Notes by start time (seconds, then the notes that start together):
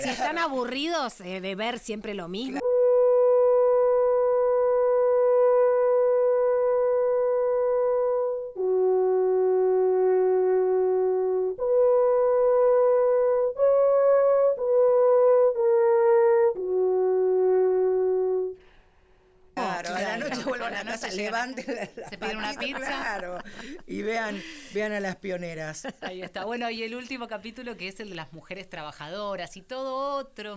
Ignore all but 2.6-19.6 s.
2.60 B4
8.55 F#4
11.58 B4
13.55 C#5
14.57 B4
15.55 A#4
16.55 F#4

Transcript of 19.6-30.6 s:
Claro, a la noche vuelvan a, casa, levanten Se piden una pizza. Claro, y vean, vean a las pioneras. Ahí está. Bueno, y el último capítulo que es el de las mujeres trabajadoras y todo otro